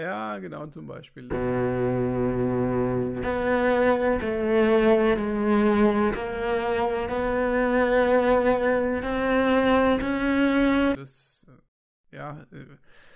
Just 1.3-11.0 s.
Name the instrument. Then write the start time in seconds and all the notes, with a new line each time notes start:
cello
1.32 B2
3.23 B3
4.21 A3
5.16 G#3
6.13 A#3
7.09 B3
9.02 C4
10.01 C#4